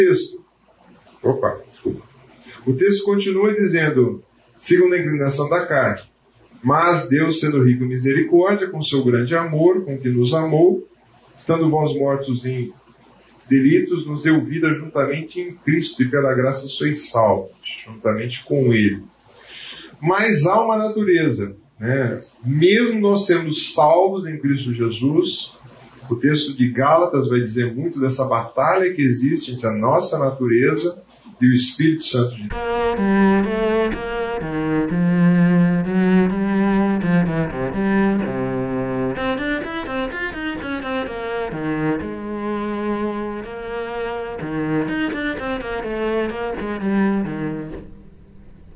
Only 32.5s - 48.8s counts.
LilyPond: \new Staff \with { instrumentName = "cello" } { \time 4/4 \tempo 4 = 126 ais4 g4 a4 ais4 | dis4 f2 fis4 | g4. f8 e8 c8 g4 | c2 c'8 d'8 e'8 c'8 |
f'8 dis'8 cis'8 c'8 ais4 dis4 | gis2. ais4~ | ais4 dis4 dis'8 d'8 c'8 ais8 | a4 ais8 gis8 g4 dis4 | }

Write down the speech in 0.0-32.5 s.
texto. Opa, desculpa. O texto continua dizendo, segundo a inclinação da carne, mas Deus, sendo rico em misericórdia, com seu grande amor, com que nos amou, estando vós mortos em delitos, nos deu vida juntamente em Cristo, e pela graça sois salvos, juntamente com Ele. Mas há uma natureza, né? mesmo nós sendo salvos em Cristo Jesus, o texto de Gálatas vai dizer muito dessa batalha que existe entre a nossa natureza e o Espírito Santo de